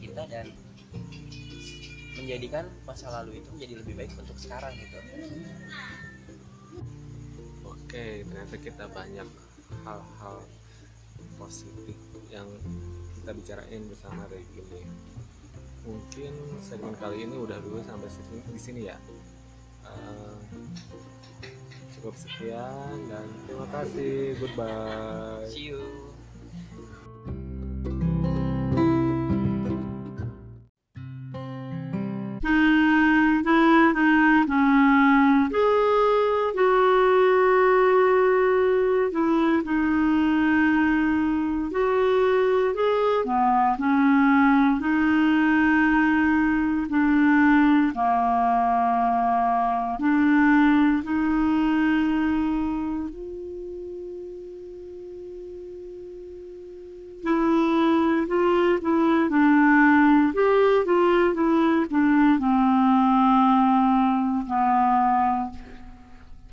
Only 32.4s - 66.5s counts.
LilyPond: \new Staff \with { instrumentName = "clarinet" } { \time 4/4 \tempo 4 = 58 dis'4 e'8 dis'8 cis'4 gis'4 | fis'2~ fis'8 e'8 dis'4~ | dis'4 fis'4 gis'8 b8 cis'4 | dis'2 d'4 ais4~ |
ais4 d'4 dis'2 | f'1 | e'4 f'8 e'8 d'4 g'8 f'8 | e'8 d'8 c'2 b4 | }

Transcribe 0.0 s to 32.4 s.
kita dan menjadikan masa lalu itu menjadi lebih baik untuk sekarang gitu. Oke ternyata kita banyak hal-hal positif yang kita bicarain bersama Ray ini mungkin segmen kali ini udah dulu sampai sini di sini ya. Eh, cukup sekian dan terima kasih. Goodbye. See you